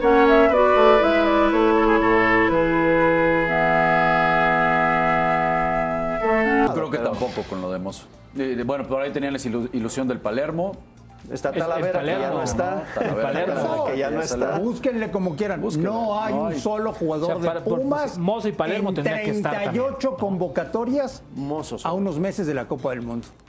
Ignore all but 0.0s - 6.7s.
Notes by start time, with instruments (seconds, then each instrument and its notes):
0.00 bassoon A#3, clarinet C#4, oboe C#5, flute F#5
0.28 flute E5
0.49 bassoon B3, clarinet F#4, oboe B4, flute D5
0.74 bassoon A3
0.98 bassoon G#3, clarinet E4, flute E5
1.25 flute D5
1.51 bassoon A3, flute C#5
1.76 oboe A4
1.86 oboe G#4
2.00 bassoon A2, oboe A4
2.48 bassoon E3, oboe G#4, flute B4
3.47 clarinet B3, flute E5
6.20 clarinet A3, bassoon A3, oboe A4
6.44 clarinet C#4, flute F#5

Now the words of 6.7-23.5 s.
Yo creo que pero tampoco con lo de Mozo. Eh, bueno, por ahí tenían la ilu- ilusión del Palermo. Está Talavera, que ya no está. Palermo, que ya no está. Búsquenle como quieran. Búsquenle. No hay No un hay. solo jugador O sea, para- de Pumas. Mozo y Palermo en tendría que estar. 38 convocatorias Mozos. a unos meses de la Copa del Mundo.